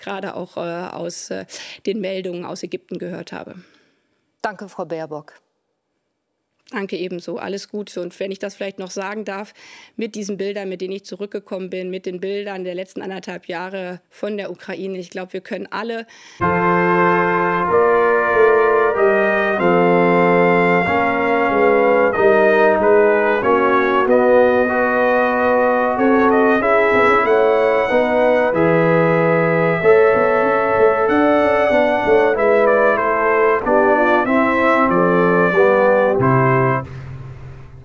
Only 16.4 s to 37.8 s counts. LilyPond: <<
  \new Staff \with { instrumentName = "trumpet" } { \time 4/4 \tempo 4 = 94 c''2 d''2 | dis''4 f''2.~ | f''4 dis''4 b'4 cis''4 | dis''2. cis''8 dis''8 |
e''4 fis''2 e''4~ | e''2. fis''4~ | fis''4 e''8 d''8 c''4 d''4 | e''4 d''2 c''4 | }
  \new Staff \with { instrumentName = "horn" } { \time 4/4 a'2 ais'2~ | ais'4 a'2 ais'4 | b'4 ais'4 gis'4 fis'4~ | fis'4 b'2 a'4 |
gis'4 cis''4 b'2~ | b'4 cis''2 d''4~ | d''8 cis''8 b'4 a'4 g'8 f'8 | e'4 a'4 g'2 | }
  \new Staff \with { instrumentName = "trombone" } { \time 4/4 f'1 | g'4 c'2 cis'4~ | cis'4 dis'2 cis'4 | b4 fis'2. |
e'2 dis'4 gis'4~ | gis'4 a'2. | d'4 e'2 d'4 | c'2 b4 e'4 | }
  \new Staff \with { instrumentName = "tuba" } { \time 4/4 f2 ais4 a4 | g4 f2 ais4 | gis4 g4 gis4 ais4 | b2. c'4 |
cis'8 b16 cis'16 a4 b4 e4~ | e4 a8 b8 cis'8 a8 d'8 cis'8 | b8 a8 gis4 a4 b4 | c'4 f4 g4 c4 | }
>>